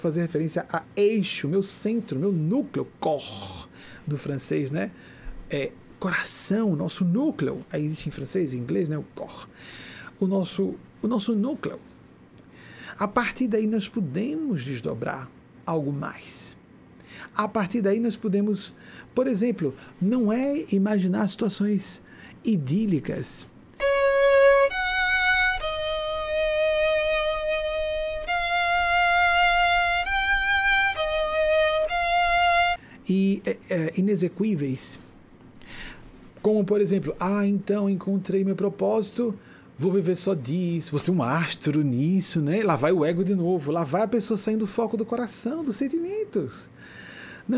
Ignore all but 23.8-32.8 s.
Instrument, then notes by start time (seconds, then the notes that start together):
violin
23.80 C#5
24.70 F#5
25.60 D#5
28.27 F5
30.05 G5
30.95 D#5
31.89 F5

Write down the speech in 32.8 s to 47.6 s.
e é, é, inexequíveis. Como, por exemplo, ah, então encontrei meu propósito, vou viver só disso, vou ser um astro nisso, né? Lá vai o ego de novo, lá vai a pessoa saindo do foco do coração, dos sentimentos. Não,